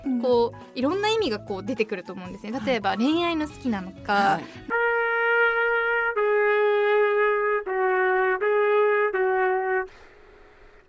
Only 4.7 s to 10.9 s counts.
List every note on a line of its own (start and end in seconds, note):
4.70 6.15 A#4
6.15 7.64 G#4
7.66 8.40 F#4
8.41 9.13 G#4
9.13 9.87 F#4